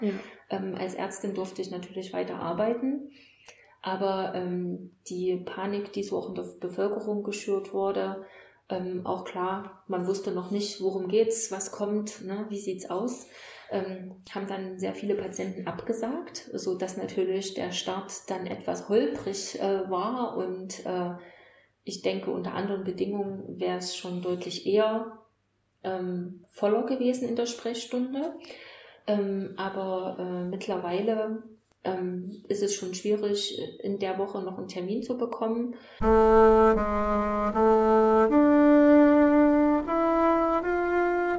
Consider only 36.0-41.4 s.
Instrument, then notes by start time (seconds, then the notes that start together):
bassoon
36.01 A3
36.75 G#3
37.53 A3
38.28 D4
39.86 E4
40.62 F4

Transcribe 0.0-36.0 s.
Ja. Ähm, als Ärztin durfte ich natürlich weiter arbeiten. Aber ähm, die Panik, die so auch in der Bevölkerung geschürt wurde, ähm, auch klar, man wusste noch nicht, worum geht's, was kommt, ne, wie sieht's aus, ähm, haben dann sehr viele Patienten abgesagt, so dass natürlich der Start dann etwas holprig äh, war und äh, ich denke, unter anderen Bedingungen wäre es schon deutlich eher ähm, voller gewesen in der Sprechstunde. Ähm, aber äh, mittlerweile ähm, ist es schon schwierig, in der Woche noch einen Termin zu bekommen.